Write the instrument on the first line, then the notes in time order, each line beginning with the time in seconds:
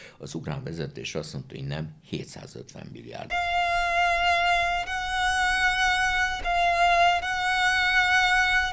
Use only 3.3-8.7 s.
violin
3.30 F5
4.85 F#5
6.43 F5
7.21 F#5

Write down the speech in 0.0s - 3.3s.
Az ukrán vezetés azt mondta, hogy nem 750 milliárd.